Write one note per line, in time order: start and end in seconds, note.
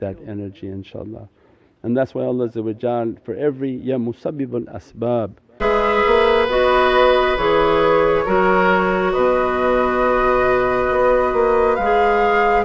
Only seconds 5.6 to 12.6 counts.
5.60 6.02 G#3
5.60 6.48 G#4
5.60 8.24 B4
5.60 6.47 E5
6.06 6.47 A#3
6.47 7.36 B3
6.47 7.37 F#4
6.47 7.37 D#5
7.37 8.25 E3
7.37 8.25 G#4
7.37 9.12 C#5
8.25 9.15 F#3
8.25 11.78 F#4
8.25 9.12 A#4
9.12 10.90 B2
9.12 12.64 B4
9.12 11.75 D#5
10.90 11.33 B3
11.33 11.77 A#3
11.75 12.64 G#3
11.75 12.63 F5
11.82 12.64 G#4